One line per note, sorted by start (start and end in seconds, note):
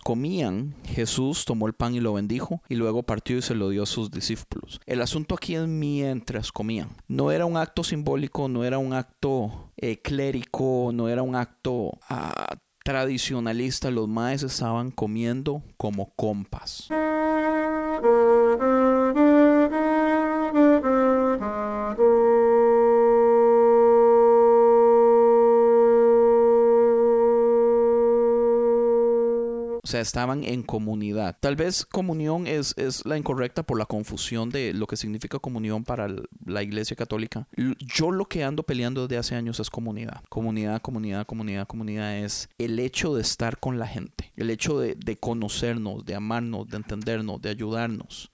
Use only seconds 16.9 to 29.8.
16.90 18.01 D#4
18.01 18.57 A#3
18.58 19.14 C4
19.14 19.70 D4
19.70 20.53 D#4
20.53 20.81 D4
20.82 21.38 C4
21.39 21.95 G#3
21.96 29.80 A#3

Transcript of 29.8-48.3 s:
O sea, estaban en comunidad. Tal vez comunión es, es la incorrecta por la confusión de lo que significa comunión para la iglesia católica. Yo lo que ando peleando desde hace años es comunidad. Comunidad, comunidad, comunidad, comunidad es el hecho de estar con la gente. El hecho de, de conocernos, de amarnos, de entendernos, de ayudarnos.